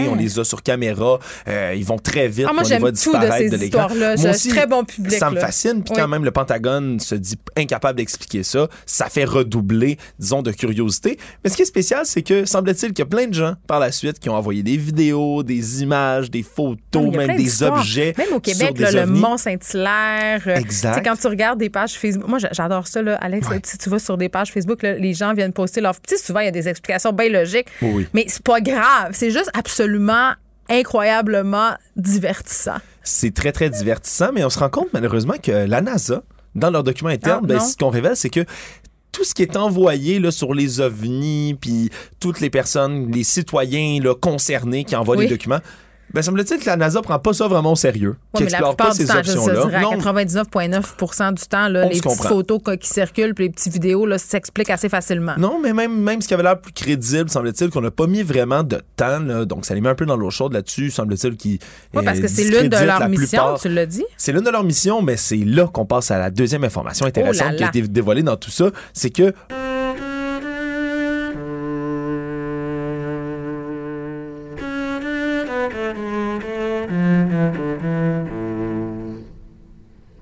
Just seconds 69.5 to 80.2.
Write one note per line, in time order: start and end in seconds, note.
69.50 69.96 C4
69.98 70.42 C#4
70.42 71.34 D4
71.34 74.57 D3
74.59 75.02 C#4
75.02 75.47 D4
75.47 75.70 B3
75.72 75.94 A3
75.94 76.41 G#3
76.42 76.88 A3
76.88 77.30 F3
77.30 77.53 E3
77.56 77.79 D3
77.80 78.27 E3
78.29 79.21 A2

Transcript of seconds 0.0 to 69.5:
Hein? On les a sur caméra. Euh, ils vont très vite. Ah, moi, j'aime tout de disparaître ces de l'écran. histoires-là. Moi aussi, très bon public, Ça me là. fascine. Puis Oui. quand même, le Pentagone se dit incapable d'expliquer ça. Ça fait redoubler, disons, de curiosité. Mais ce qui est spécial, c'est que semble-t-il qu'il y a plein de gens par la suite qui ont envoyé des vidéos, des images, des photos, même des objets. Même au Québec, sur là, le ovnis. Mont-Saint-Hilaire. Exact. Quand tu regardes des pages Facebook, moi j'a- j'adore ça, là, Alex. Ouais. Si tu vas sur des pages Facebook, là, les gens viennent poster leur. Tu sais, souvent, il y a des explications bien logiques. Oui. Mais c'est pas grave. C'est juste absolument incroyablement divertissant. C'est très, très divertissant, mais on se rend compte malheureusement que la NASA, dans leur document interne, Ah, ben, ce qu'on révèle, c'est que tout ce qui est envoyé là, sur les ovnis, puis toutes les personnes, les citoyens là, concernés qui envoient Oui. des documents, ben, semble-t-il que la NASA prend pas ça vraiment au sérieux, Ouais, qui mais la explore plupart pas du ces options-là. à Non, 99,9% du temps, là, les petites photos quoi, qui circulent puis les petites vidéos là, s'expliquent assez facilement. Non, mais même, même ce qui avait l'air plus crédible, semble-t-il, qu'on n'a pas mis vraiment de temps, là, donc ça les met un peu dans l'eau chaude là-dessus, semble-t-il, qui Oui, parce que c'est l'une de leurs missions, tu l'as dit. C'est l'une de leurs missions, mais c'est là qu'on passe à la deuxième information intéressante Oh là qui a été dévoilée dans tout ça. C'est que